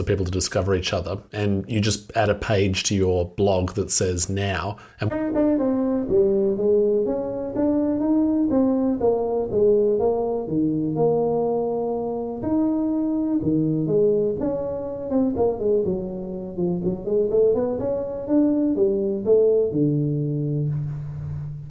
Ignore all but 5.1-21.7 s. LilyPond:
\new Staff \with { instrumentName = "tuba" } { \time 4/4 \tempo 4 = 123 dis'8 d'8 c'4 g4 gis4 | cis'4 d'4 dis'4 c'4 | ais4 gis4 ais4 dis4 | ais2. dis'4~ |
dis'4 dis4 gis4 cis'4~ | cis'8 c'8 ais8 gis8 fis4. f8 | fis8 gis8 a8 b8 cis'4 d'4 | g4 a4 d2 | }